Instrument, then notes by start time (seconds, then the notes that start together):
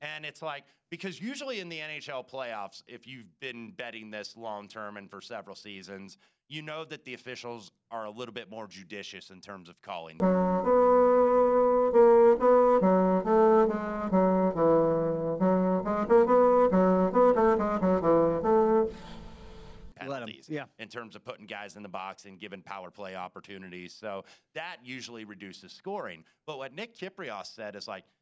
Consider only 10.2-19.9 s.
bassoon
10.20 F#3
10.63 B3
11.92 A#3
12.39 B3
12.80 F#3
13.24 A3
13.67 G#3
14.10 F#3
14.54 E3
15.39 F#3
15.84 G#3
16.08 A#3
16.25 B3
16.71 F#3
17.12 B3
17.35 A3
17.58 G#3
17.80 F#3
18.01 E3
18.42 A3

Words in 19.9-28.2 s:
penalties, yeah. in terms of putting guys in the box and giving power play opportunities. So that usually reduces scoring. But what Nick Kypreos said is like,